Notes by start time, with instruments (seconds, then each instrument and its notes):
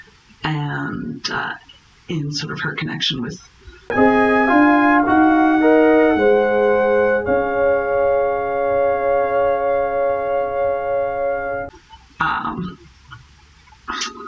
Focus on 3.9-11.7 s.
3.90 tuba C4, trombone G#4, horn D#5, trumpet G#5
4.47 tuba D4, trombone F4, horn F5
5.06 tuba D#4, trombone F#4, trumpet F#5
5.60 trombone A#4, horn D#5
6.15 tuba G#3, trombone G#4, horn C5
7.24 tuba C#4, horn C#5, trumpet F5